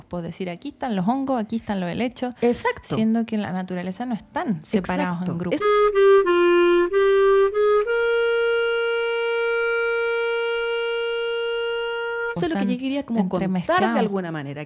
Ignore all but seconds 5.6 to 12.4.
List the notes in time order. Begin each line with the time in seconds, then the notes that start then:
5.60 G#4
5.92 G4
6.24 F4
6.89 G4
7.51 G#4
7.84 A#4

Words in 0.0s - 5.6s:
Puedo decir, aquí están los hongos, aquí están los helechos. Exacto. Siendo que en la naturaleza no están separados en grupos.